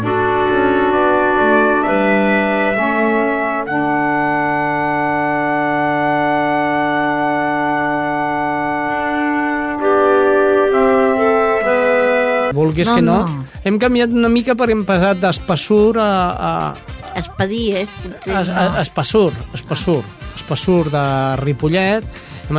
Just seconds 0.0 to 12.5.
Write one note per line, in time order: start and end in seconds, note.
0.00 2.73 D4
0.00 0.48 D4
0.00 1.85 F#4
0.00 0.92 A4
0.49 0.92 C#4
0.92 1.38 B3
0.92 1.82 D5
1.39 1.84 A3
1.82 2.77 G3
1.82 2.75 B4
1.82 3.64 E5
2.74 3.65 A3
2.74 3.65 C#4
2.74 9.80 A4
3.65 8.88 D3
3.65 10.70 D4
3.65 9.79 F#5
8.88 9.79 D4
9.80 10.70 B3
9.80 11.16 G4
9.80 10.71 D5
10.70 11.60 C4
10.70 12.51 E5
11.16 11.62 A4
11.60 12.51 G#3
11.60 12.51 B3
11.60 12.51 B4